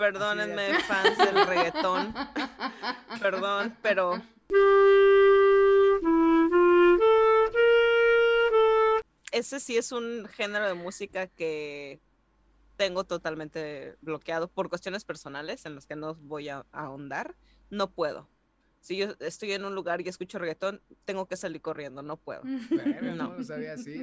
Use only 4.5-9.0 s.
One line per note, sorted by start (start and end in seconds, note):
4.50 6.00 G4
6.00 6.49 E4
6.49 6.98 F4
6.98 7.48 A4
7.53 8.50 A#4
8.50 9.00 A4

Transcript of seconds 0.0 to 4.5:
Perdónenme, fans del reggaetón. Perdón, pero